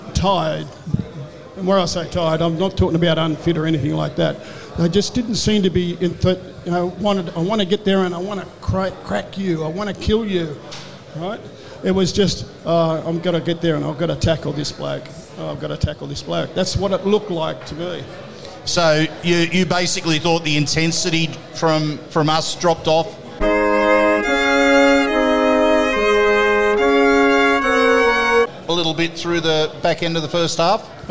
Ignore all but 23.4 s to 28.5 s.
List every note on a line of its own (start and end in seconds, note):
23.40 24.23 G#3
23.40 24.23 D#4
23.40 25.92 G#4
23.40 24.22 C5
24.22 25.05 C#4
24.22 25.10 C#4
24.22 25.07 F5
25.05 25.95 C4
25.05 25.90 D#4
25.05 26.76 D#5
25.92 26.78 G#3
25.92 27.61 G#4
25.92 26.76 C5
26.76 27.61 C#4
26.76 28.46 C#5
26.76 27.61 F5
27.61 28.03 C4
27.61 28.46 A#4
27.61 28.45 F#5
28.04 28.46 A#3